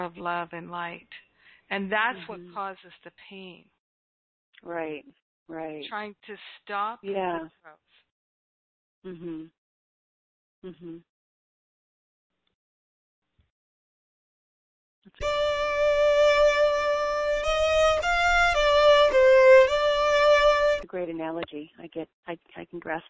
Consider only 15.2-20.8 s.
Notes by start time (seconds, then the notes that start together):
15.21 D5
17.43 D#5
18.02 F5
18.54 D5
19.12 C5
19.67 D5